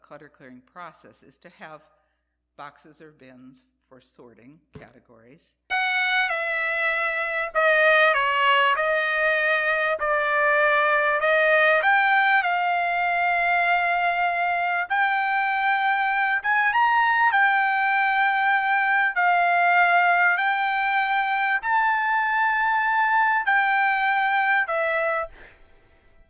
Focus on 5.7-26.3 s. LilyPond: \new Staff \with { instrumentName = "trumpet" } { \time 4/4 \tempo 4 = 98 fis''4 e''2 dis''4 | cis''4 dis''2 d''4~ | d''4 dis''4 g''4 f''4~ | f''2. g''4~ |
g''4. gis''8 ais''4 g''4~ | g''2 f''2 | g''2 a''2~ | a''4 g''2 e''4 | }